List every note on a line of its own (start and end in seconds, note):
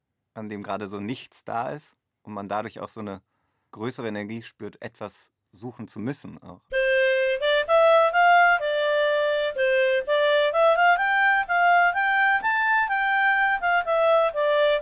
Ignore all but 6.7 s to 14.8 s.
6.72 7.41 C5
7.41 7.64 D5
7.67 8.12 E5
8.12 8.59 F5
8.59 9.54 D5
9.55 10.03 C5
10.06 10.52 D5
10.52 10.76 E5
10.76 10.97 F5
10.97 11.44 G5
11.48 11.93 F5
11.93 12.41 G5
12.41 12.88 A5
12.88 13.59 G5
13.60 13.84 F5
13.84 14.32 E5
14.33 14.81 D5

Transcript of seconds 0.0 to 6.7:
an dem gerade so nichts da ist und man dadurch auch so eine größere Energie spürt, etwas suchen zu müssen auch.